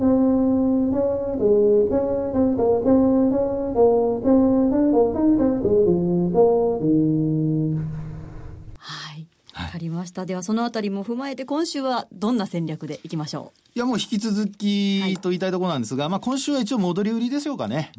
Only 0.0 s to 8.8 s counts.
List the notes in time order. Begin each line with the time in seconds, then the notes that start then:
0.00 C4
0.91 C#4
1.38 G#3
1.90 C#4
2.33 C4
2.58 A#3
2.84 C4
3.31 C#4
3.75 A#3
4.24 C4
4.71 D4
4.92 A#3
5.14 D#4
5.38 C4
5.63 G#3
5.85 F3
6.34 A#3
6.80 D#3